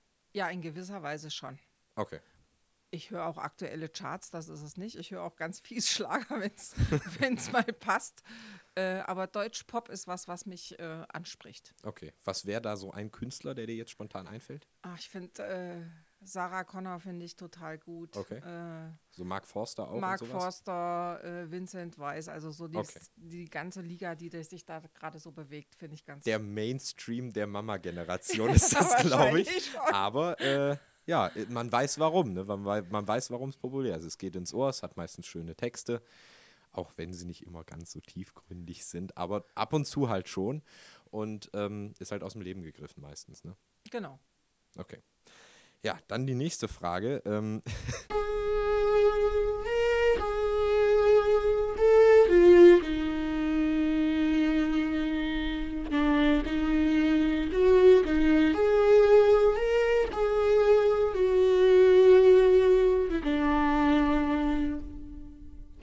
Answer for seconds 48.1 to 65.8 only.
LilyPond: \new Staff \with { instrumentName = "viola" } { \time 4/4 \tempo 4 = 115 gis'2. ais'4 | gis'2. a'4 | f'4 dis'2.~ | dis'2. d'4 |
dis'2 fis'4 dis'4 | gis'2 ais'4 gis'4~ | gis'4 fis'2.~ | fis'8. e'16 d'2. | }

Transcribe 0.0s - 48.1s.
ja, in gewisser Weise schon. Okay. Ich höre auch aktuelle Charts, das ist es nicht. Ich höre auch ganz fies Schlager, wenn es mal passt. Äh, aber Deutschpop ist was, was mich äh, anspricht. Okay. Was wäre da so ein Künstler, der dir jetzt spontan einfällt? Ach, ich finde äh, Sarah Connor finde ich total gut. Okay. Äh, So Mark Forster auch Mark? Forster, äh, Vincent Weiss, also so die, Okay. die ganze Liga, die sich da gerade so bewegt, finde ich ganz Der Mainstream der Mama-Generation ist das, glaube ich. schon. Aber äh, ja, man weiß warum. Ne? Man, man weiß, warum es populär ist. Es geht ins Ohr, es hat meistens schöne Texte, auch wenn sie nicht immer ganz so tiefgründig sind, aber ab und zu halt schon. Und ähm, ist halt aus dem Leben gegriffen meistens. Ne? Genau. Okay. Ja, dann die nächste Frage. Ähm,